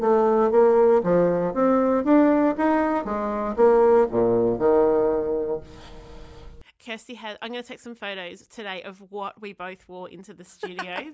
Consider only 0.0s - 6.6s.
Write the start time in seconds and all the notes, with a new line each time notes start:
0.00 A3
0.51 A#3
1.03 F3
1.53 C4
2.04 D4
2.57 D#4
3.04 G#3
3.56 A#3
4.11 A#2
4.58 D#3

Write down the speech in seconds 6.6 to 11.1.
Kirsty has. I'm going to take some photos today of what we both wore into the studio